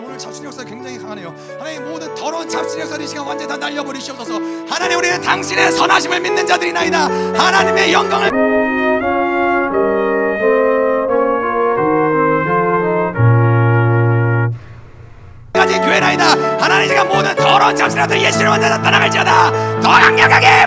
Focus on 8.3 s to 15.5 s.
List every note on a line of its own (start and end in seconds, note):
8.30 8.99 C4
8.30 9.00 D#4
8.30 8.66 G#4
8.30 9.00 D#5
8.67 9.00 F#4
9.00 9.69 C#4
9.00 10.38 C#4
9.00 9.69 F4
9.00 9.69 F5
9.69 10.38 G3
9.69 10.38 A#4
9.69 11.08 D#5
10.38 11.07 A3
10.38 11.08 C4
10.38 11.43 C5
11.07 11.76 A#3
11.07 11.42 C#4
11.07 11.76 C#5
11.42 11.76 F4
11.42 12.43 A#4
11.76 12.44 D#3
11.76 12.11 F#4
11.76 13.13 C5
12.12 12.46 C4
12.43 13.13 F3
12.43 12.80 F4
12.43 13.12 A4
12.81 13.14 D#4
13.13 14.55 A#2
13.13 14.52 C#4
13.13 14.54 F4
13.13 14.51 A#4